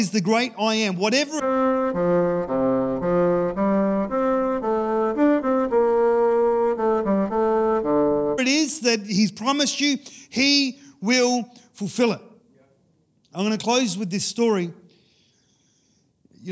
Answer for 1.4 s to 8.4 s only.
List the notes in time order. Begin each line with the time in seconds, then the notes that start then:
1.40 C4
1.93 F3
2.46 C3
3.00 F3
3.55 G3
4.09 C4
4.61 A3
5.15 D4
5.42 C4
5.70 A#3
6.76 A3
7.04 G3
7.29 A3
7.82 D3